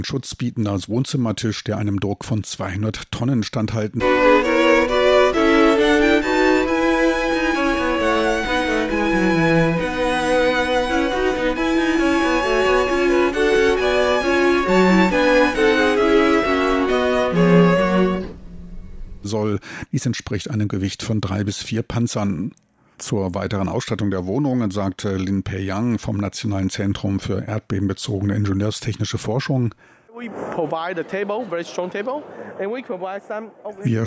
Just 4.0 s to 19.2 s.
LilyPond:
<<
  \new Staff \with { instrumentName = "violin" } { \time 4/4 \tempo 4 = 135 b'4 cis''4 d''4 e''4 | fis''8 g''8 a''4 gis''2~ | gis''4 fis''2 gis''4~ | gis''4 fis''2.~ |
fis''4 gis''2.~ | gis''4 fis''4 gis''2 | a''4 gis''4 fis''4 e''4~ | e''4 dis''4 cis''2 | }
  \new Staff \with { instrumentName = "violin" } { \time 4/4 fis'8 gis'8 ais'4 b'4 a'4~ | a'4 b'2. | cis''2 b'2~ | b'1~ |
b'2 cis''2~ | cis''8 b'8 a'4 d''4 cis''4~ | cis''4 b'4 a'8 gis'4. | fis'2 gis'4 fis'4 | }
  \new Staff \with { instrumentName = "viola" } { \time 4/4 d'4 e'4 fis'4 e'4 | d'8 e'8 fis'4 e'2~ | e'2 dis'4 e'4~ | e'4 dis'2~ dis'8 e'8 |
fis'8 dis'8 e'2 fis'4 | f'4 fis'2 f'4 | fis'8 e'8 d'4 dis'4 e'4 | cis'4 b2 ais4 | }
  \new Staff \with { instrumentName = "cello" } { \time 4/4 b2. cis'4 | d'4 dis'4 e'4. dis'8 | cis'8 b8 a4 b8 a8 gis8 fis8 | e4 b2~ b8 cis'8 |
dis'8 b8 e'8 dis'8 cis'8 b8 a8 b8 | cis'4 d'8 cis'8 b4 cis'4 | fis4 b4 c'4 cis'4 | ais4 b4 f4 fis4 | }
>>